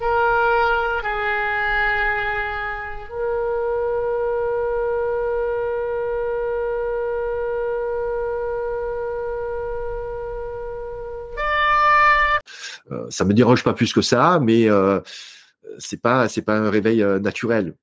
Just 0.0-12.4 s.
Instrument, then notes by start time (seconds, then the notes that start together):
oboe
0.00 A#4
1.03 G#4
3.09 A#4
11.36 D5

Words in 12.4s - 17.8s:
euh, ça me dérange pas plus que ça, mais euh, c'est pas c'est pas un réveil euh, naturel.